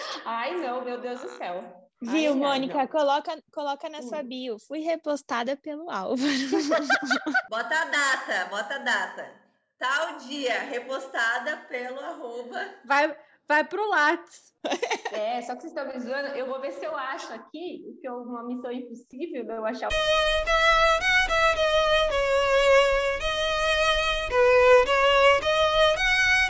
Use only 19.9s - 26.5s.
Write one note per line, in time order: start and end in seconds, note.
19.90 20.44 D#5
20.46 21.00 E5
21.00 21.28 F#5
21.28 21.55 E5
21.55 22.10 D#5
22.10 23.20 C#5
23.20 24.30 D#5
24.30 24.85 B4
24.85 25.40 C#5
25.42 25.96 D#5
25.96 26.49 F#5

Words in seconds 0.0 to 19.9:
Ai, não, meu Deus do céu. Viu, Ai, Mônica? não. Coloca, coloca na sua Hum. bio. Fui repostada pelo Álvaro. Bota a data, bota a data. Tal dia, repostada pelo arroba. Vai, vai pro Lattes. É, só que vocês estão me zoando. Eu vou ver se eu acho aqui, que é uma missão impossível de eu achar